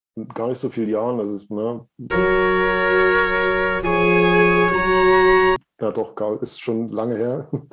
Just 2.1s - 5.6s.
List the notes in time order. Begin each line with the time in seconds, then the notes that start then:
2.10 F#3 F#4 A#4 C#5
3.82 F3 G#4 C#5 G#5
4.70 F#3 F#4 A#5